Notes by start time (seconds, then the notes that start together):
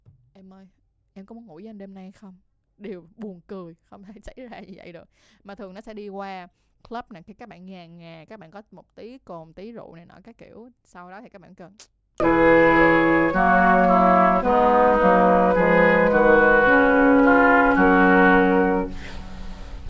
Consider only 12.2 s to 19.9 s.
12.20 E3 E4 G#4 B4
12.78 C#5
13.33 F#3 A#3 F#4
13.87 E4
14.40 G#3 B3 D#4 B4
14.98 F#3 A#3
15.54 F3 G#3 G#4
16.11 D#3 F#4
16.65 C#3 C#4
17.24 F4
17.75 F#3 F#4 A#4